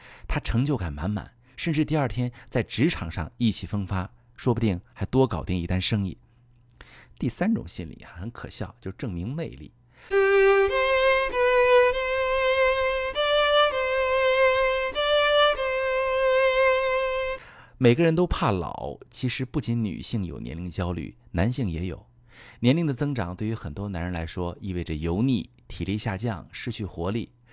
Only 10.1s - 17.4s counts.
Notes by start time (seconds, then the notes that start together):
10.10 G4
10.69 C5
11.31 B4
11.92 C5
13.15 D5
13.71 C5
14.94 D5
15.55 C5